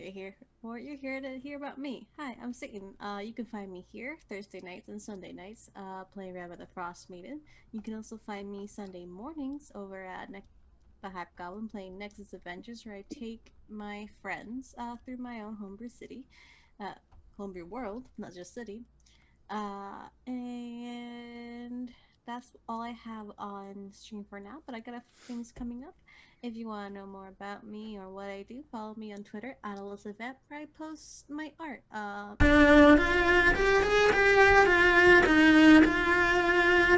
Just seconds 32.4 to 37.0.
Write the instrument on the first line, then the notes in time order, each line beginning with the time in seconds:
cello
32.40 D4
32.97 F4
33.55 G4
33.82 G#4
34.12 G4
34.65 F4
35.26 D#4
35.84 F4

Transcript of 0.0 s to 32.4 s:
you're here for. You're here to hear about me. Hi, I'm Satan. Uh, you can find me here Thursday nights and Sunday nights uh, playing Rime of the Frostmaiden. You can also find me Sunday mornings over at ne- the Hype Goblin playing Nexus Adventures, where I take my friends uh, through my own homebrew city, uh, homebrew world, not just city. Uh, and that's all I have on stream for now, but I got a few things coming up. If you want to know more about me or what I do, follow me on Twitter at Elizabeth, where I post my art uh,